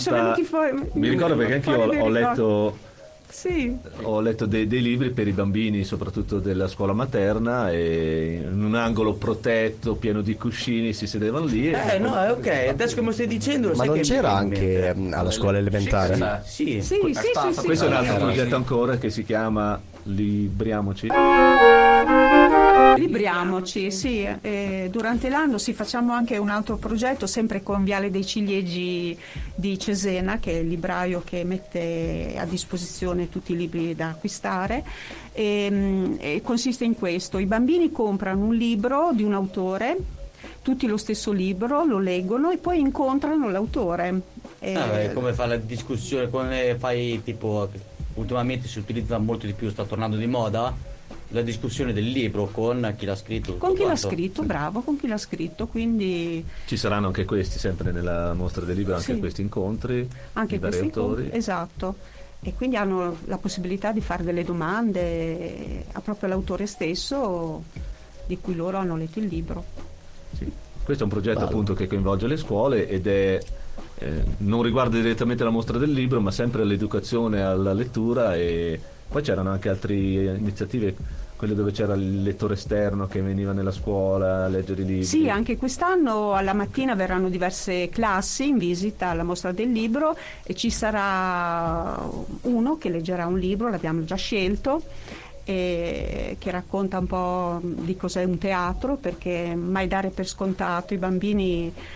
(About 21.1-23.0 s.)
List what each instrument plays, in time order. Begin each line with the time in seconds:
21.10 bassoon C#3, clarinet F4, oboe C#5, flute G#5
21.34 bassoon C4
21.56 bassoon A#3, clarinet A#4, flute G5
22.02 bassoon C4, clarinet D#4, oboe C5, flute G#5
22.29 bassoon D4, clarinet F4
22.48 bassoon D#4, clarinet G4, oboe A#4, flute G5
22.72 bassoon C4, oboe D#5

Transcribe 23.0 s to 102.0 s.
Libriamoci, sì, eh, durante l'anno sì, facciamo anche un altro progetto sempre con Viale dei Ciliegi di Cesena, che è il libraio che mette a disposizione tutti i libri da acquistare. E, mm, e consiste in questo, i bambini comprano un libro di un autore, tutti lo stesso libro, lo leggono e poi incontrano l'autore. Eh, Ah, beh, come fa la discussione, come fai tipo, ultimamente si utilizza molto di più, sta tornando di moda, la discussione del libro con chi l'ha scritto. con chi l'ha scritto, bravo, con chi l'ha scritto, quindi Ci saranno anche questi, sempre nella mostra del libro, anche Sì. questi incontri anche questi autori. incontri- esatto e quindi hanno la possibilità di fare delle domande a proprio all'autore stesso di cui loro hanno letto il libro Sì. Questo è un progetto Bello. appunto che coinvolge le scuole ed è eh, non riguarda direttamente la mostra del libro, ma sempre l'educazione alla lettura e poi c'erano anche altre iniziative, quelle dove c'era il lettore esterno che veniva nella scuola a leggere i libri. sì anche quest'anno alla mattina verranno diverse classi in visita alla mostra del libro e ci sarà uno che leggerà un libro l'abbiamo già scelto che racconta un po' di cos'è un teatro perché mai dare per scontato i bambini